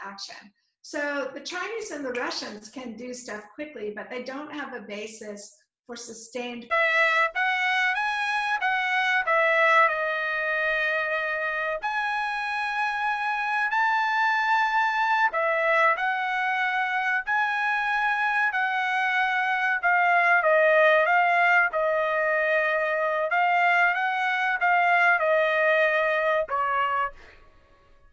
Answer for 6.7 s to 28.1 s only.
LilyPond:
\new Staff \with { instrumentName = "trumpet" } { \time 4/4 \tempo 4 = 94 e''4 fis''4 gis''4 fis''4 | e''4 dis''2. | gis''2. a''4~ | a''4. e''4 fis''4.~ |
fis''8 gis''2 fis''4.~ | fis''8 f''4 dis''4 f''4 dis''8~ | dis''2 f''4 fis''4 | f''4 dis''2 cis''4 | }